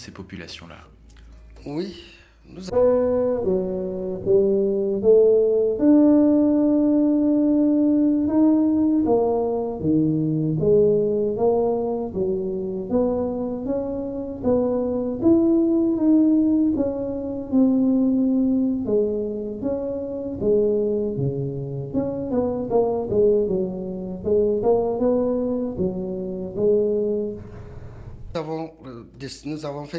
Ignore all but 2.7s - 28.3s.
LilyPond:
\new Staff \with { instrumentName = "tuba" } { \time 4/4 \tempo 4 = 78 b4 fis4 g4 a4 | d'2.~ d'16 dis'8.~ | dis'16 ais4 dis4 gis4 ais8.~ | ais16 fis4 b4 cis'4 b8.~ |
b16 e'4 dis'4 cis'4 c'8.~ | c'4 gis4 cis'4 gis4 | cis4 cis'8 b8 ais8 gis8 fis4 | gis8 ais8 b4 fis4 gis4 | }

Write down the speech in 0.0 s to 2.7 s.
ces populations-là? Oui, nous